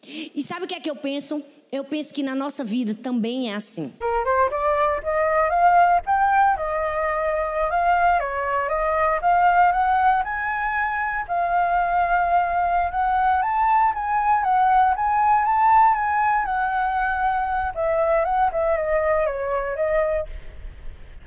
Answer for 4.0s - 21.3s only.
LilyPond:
\new Staff \with { instrumentName = "flute" } { \time 4/4 \tempo 4 = 118 ais'8 c''8 d''4 dis''4 f''4 | g''4 dis''2~ dis''16 f''8.~ | f''16 cis''4 dis''4 f''4 fis''8.~ | fis''16 gis''2 f''4.~ f''16~ |
f''4. fis''4 a''4 gis''8~ | gis''8 fis''4 gis''4 a''4 gis''8~ | gis''8 fis''2~ fis''8 e''4 | fis''8 e''8 dis''4 cis''4 dis''4 | }